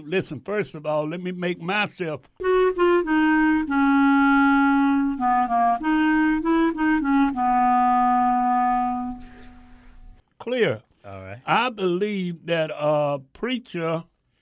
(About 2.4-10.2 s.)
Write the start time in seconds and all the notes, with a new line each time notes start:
2.40 F#4
2.76 F4
3.03 D#4
3.67 C#4
5.17 B3
5.47 A#3
5.80 D#4
6.41 E4
6.74 D#4
7.00 C#4
7.33 B3